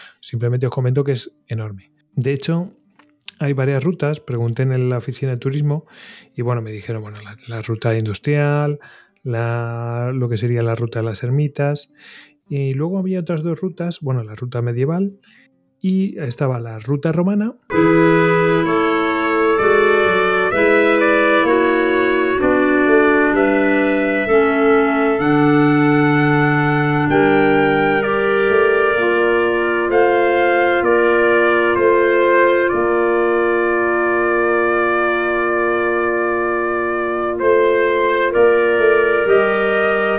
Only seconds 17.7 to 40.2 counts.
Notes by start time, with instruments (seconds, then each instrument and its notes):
17.70 tuba E3, clarinet E4 G#4, trumpet B4
18.63 tuba A3, clarinet A4, trumpet C#5
19.58 tuba G#3, clarinet F#4, trumpet D5
20.04 tuba F#3
20.51 tuba G#3, clarinet E4 B4, trumpet E5
21.00 trumpet D5
21.42 tuba A#3, clarinet F#4, trumpet C#5
22.38 tuba B3, clarinet D4, trumpet D5
22.86 tuba A3
23.32 tuba G3, clarinet B4, trumpet E5
24.26 tuba A3, clarinet C#4 A4
25.19 tuba D3, clarinet D4, trumpet F#5
27.09 tuba G3, clarinet A#4, trumpet G5
28.01 clarinet G4, trumpet D5
28.49 tuba A3
28.95 tuba A#3, clarinet F4
29.89 tuba A3, clarinet C5, trumpet F5
30.82 tuba A#3, clarinet A#4, trumpet D5
31.75 tuba A3, trumpet C5, clarinet C5
32.68 tuba A#3, clarinet A#4, trumpet D5
37.38 tuba A3, trumpet C5, clarinet C5
38.31 tuba A#3, clarinet A#4, trumpet D5
38.78 tuba A3
39.26 tuba G3, clarinet G4, trumpet D#5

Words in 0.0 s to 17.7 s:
simplemente os comento que es enorme. De hecho, hay varias rutas, pregunté en la oficina de turismo y bueno, me dijeron, bueno, la, ruta industrial, lo que sería la ruta de las ermitas y luego había otras dos rutas, bueno, la ruta medieval y estaba la ruta romana